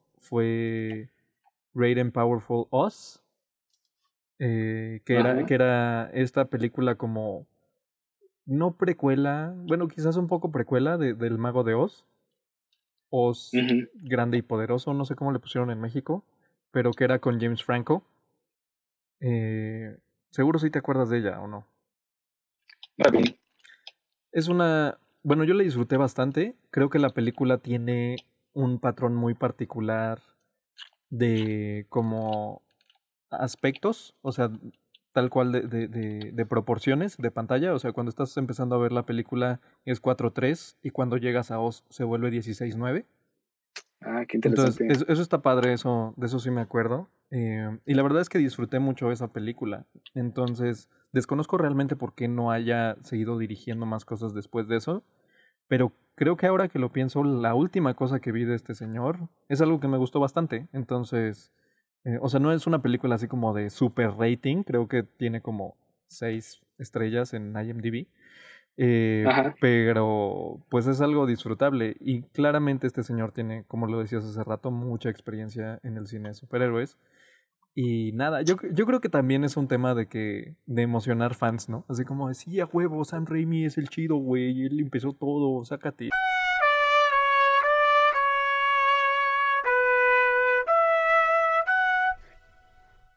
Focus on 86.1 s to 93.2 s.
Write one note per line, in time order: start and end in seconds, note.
86.10 86.60 F#5
86.60 87.11 D5
87.11 87.61 C#5
87.62 88.12 D5
88.13 89.64 C#5
89.65 90.65 B4
90.66 91.66 E5
91.66 92.16 F#5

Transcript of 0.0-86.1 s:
fue Great and Powerful Us, eh, que, era, que era esta película como, no precuela, bueno, quizás un poco precuela de, del Mago de Oz, Oz Grande y Poderoso, no sé cómo le pusieron en México, pero que era con James Franco. Eh, seguro si te acuerdas de ella o no. Es una, bueno, yo la disfruté bastante. Creo que la película tiene un patrón muy particular de como aspectos, o sea, tal cual de, de, de, proporciones de pantalla. O sea, cuando estás empezando a ver la película es 4.3 y cuando llegas a OS se vuelve 16.9. Ah, qué interesante. Entonces, eso, está padre, eso, de eso sí me acuerdo. Eh, y la verdad es que disfruté mucho esa película. Entonces, desconozco realmente por qué no haya seguido dirigiendo más cosas después de eso. Pero creo que ahora que lo pienso, la última cosa que vi de este señor es algo que me gustó bastante. Entonces, eh, o sea, no es una película así como de super rating, creo que tiene como seis estrellas en IMDb. Eh, pero pues es algo disfrutable y claramente este señor tiene, como lo decías hace rato, mucha experiencia en el cine de superhéroes. Y nada, yo, yo creo que también es un tema de que, de emocionar fans, ¿no? Así como, sí, a huevo, Sam Raimi es el chido, güey, él empezó todo, sácate